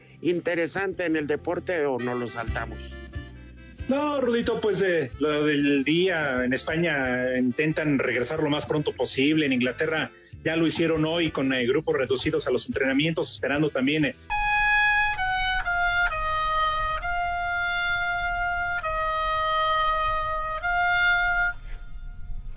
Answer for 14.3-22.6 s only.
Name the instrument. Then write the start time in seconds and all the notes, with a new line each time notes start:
oboe
14.30 G#5
15.17 F#5
15.64 F5
16.10 D#5
17.01 F5
18.82 D#5
20.61 F5